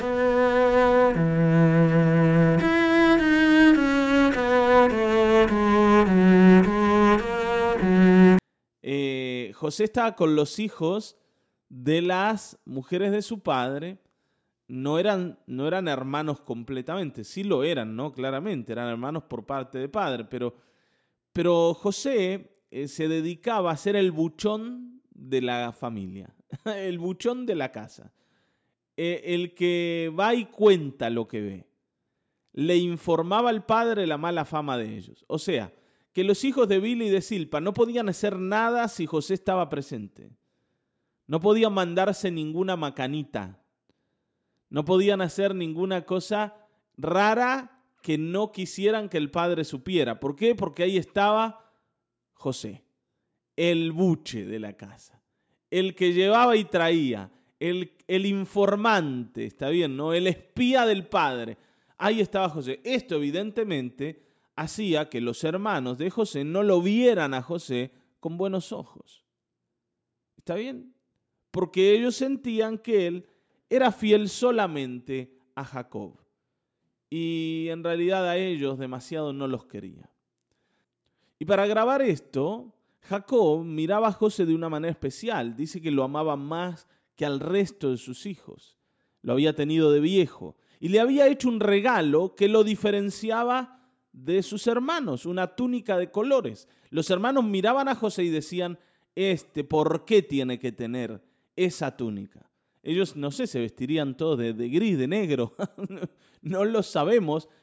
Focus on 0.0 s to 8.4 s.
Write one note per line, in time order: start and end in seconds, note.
0.00 1.14 B3
1.14 2.59 E3
2.61 3.18 E4
3.18 3.75 D#4
3.75 4.33 C#4
4.34 4.90 B3
4.90 5.48 A3
5.49 6.06 G#3
6.06 6.64 F#3
6.64 7.19 G#3
7.19 7.76 A#3
7.81 8.39 F#3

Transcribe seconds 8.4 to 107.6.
eh, José estaba con los hijos de las mujeres de su padre, no eran, no eran hermanos completamente, sí lo eran, ¿no? Claramente, eran hermanos por parte de padre, pero, pero José eh, se dedicaba a ser el buchón de la familia, el buchón de la casa, eh, el que va y cuenta lo que ve. Le informaba al padre la mala fama de ellos. O sea, que los hijos de Billy y de Silpa no podían hacer nada si José estaba presente. No podían mandarse ninguna macanita no podían hacer ninguna cosa rara que no quisieran que el padre supiera. ¿Por qué? Porque ahí estaba José, el buche de la casa, el que llevaba y traía, el, el informante, está bien, ¿no? El espía del padre. Ahí estaba José. Esto evidentemente hacía que los hermanos de José no lo vieran a José con buenos ojos. ¿Está bien? Porque ellos sentían que él era fiel solamente a Jacob. Y en realidad a ellos demasiado no los quería. Y para grabar esto, Jacob miraba a José de una manera especial. Dice que lo amaba más que al resto de sus hijos. Lo había tenido de viejo. Y le había hecho un regalo que lo diferenciaba de sus hermanos, una túnica de colores. Los hermanos miraban a José y decían, este, ¿por qué tiene que tener esa túnica? Ellos, no sé, se vestirían todos de, gris, de negro. no lo sabemos,